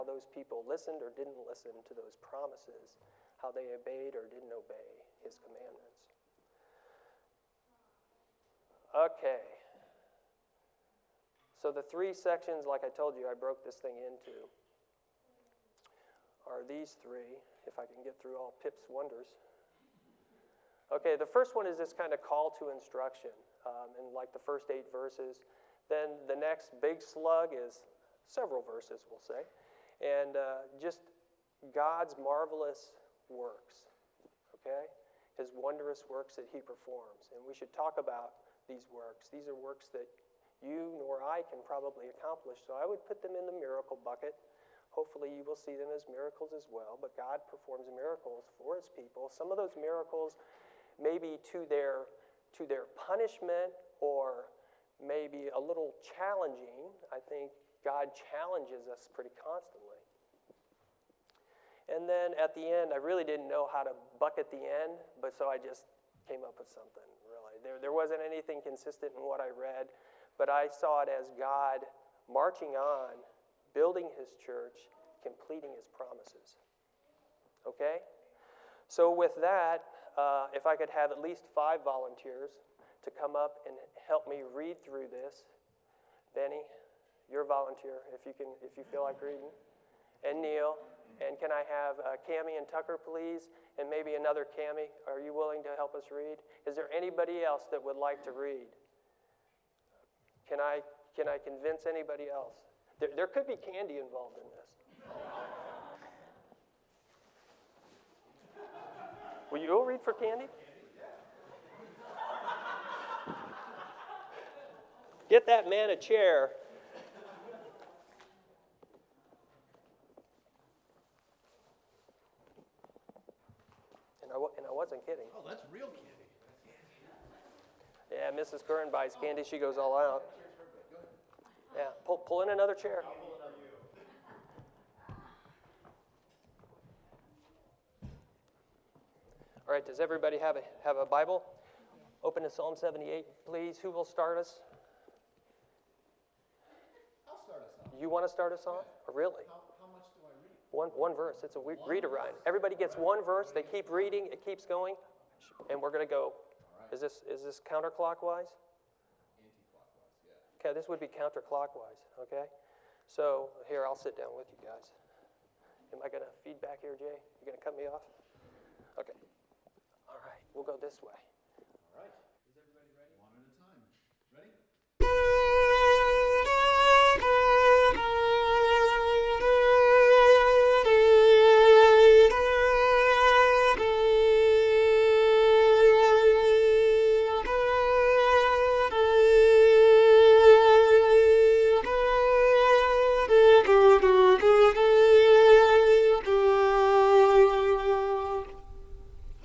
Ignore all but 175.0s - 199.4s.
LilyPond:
\new Staff \with { instrumentName = "violin" } { \time 4/4 \tempo 4 = 82 b'2 cis''4 b'4 | ais'2 b'2 | a'2 b'2 | a'1~ |
a'4 b'2 a'4~ | a'2. b'4~ | b'4 a'8 g'8 fis'8 gis'8 a'4~ | a'4 g'2. | }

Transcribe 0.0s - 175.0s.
those people listened or didn't listen to those promises, how they obeyed or didn't obey his commandments. Okay. So the three sections, like I told you, I broke this thing into, are these three, if I can get through all Pip's wonders. Okay, the first one is this kind of call to instruction um, in like the first eight verses. Then the next big slug is several verses, we'll say, and uh, just God's marvelous works, okay? His wondrous works that He performs. And we should talk about these works. These are works that you nor I can probably accomplish, so I would put them in the miracle bucket. Hopefully, you will see them as miracles as well, but God performs miracles for His people. Some of those miracles maybe to their, to their punishment or maybe a little challenging. I think God challenges us pretty constantly. And then at the end, I really didn't know how to bucket the end, but so I just came up with something, really. There, there wasn't anything consistent in what I read, but I saw it as God marching on, building his church, completing his promises. Okay? So, with that, uh, if I could have at least five volunteers to come up and help me read through this. Benny, you're a volunteer if you, can, if you feel like reading. And Neil. And can I have uh, Cami and Tucker, please? And maybe another Cami. Are you willing to help us read? Is there anybody else that would like to read? Can I, can I convince anybody else? There, there could be candy involved in this. Will you all read for candy? Get that man a chair. And I, and I wasn't kidding. Oh, that's real candy. Yeah, Mrs. Curran buys candy. She goes all out. Yeah, pull, pull in another chair. All right, does everybody have a, have a Bible? Open to Psalm 78, please. Who will start us? I'll start us off. You want to start us off? Or really? How, how much do I read? One, one verse. It's a we- read around. Everybody gets one verse. They keep reading. It keeps going. And we're going to go. Is this, is this counterclockwise? Anti-clockwise, yeah. Okay, this would be counterclockwise, okay? So here, I'll sit down with you guys. Am I going to feedback here, Jay? You going to cut me off? Okay. All right, we'll go this way. All right. Is everybody ready? One at a time. Ready?